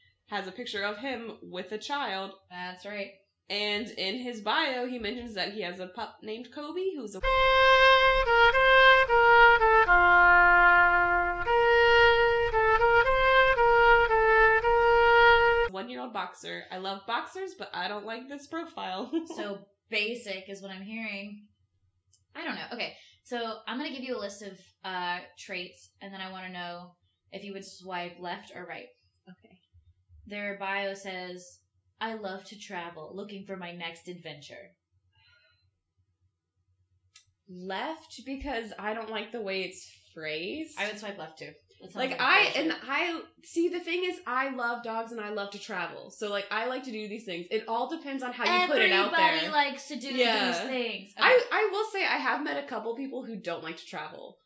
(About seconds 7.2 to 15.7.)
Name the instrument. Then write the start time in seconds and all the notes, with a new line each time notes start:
oboe
7.23 C5
8.25 A#4
8.53 C5
9.08 A#4
9.59 A4
9.86 F4
11.45 A#4
12.52 A4
12.79 A#4
13.04 C5
13.56 A#4
14.09 A4
14.62 A#4